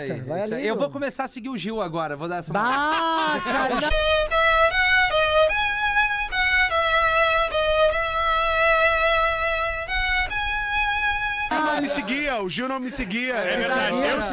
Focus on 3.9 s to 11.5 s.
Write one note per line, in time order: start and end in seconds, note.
3.90 4.27 D#5
4.31 4.70 E5
4.70 5.10 F#5
5.10 5.49 D#5
5.49 6.29 G#5
6.31 6.70 F#5
6.70 7.50 E5
7.51 7.91 D#5
7.91 9.87 E5
9.87 10.27 F#5
10.30 11.50 G#5